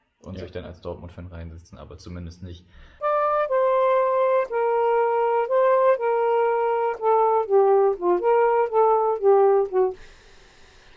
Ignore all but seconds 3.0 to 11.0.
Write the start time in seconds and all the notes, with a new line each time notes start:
3.00 D5
3.48 C5
4.49 A#4
5.48 C5
5.97 A#4
6.98 A4
7.45 G4
7.96 F4
8.19 A#4
8.68 A4
9.18 G4
9.69 F#4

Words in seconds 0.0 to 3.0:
und Ja. sich dann als Dortmund-Fan reinsitzen, aber zumindest nicht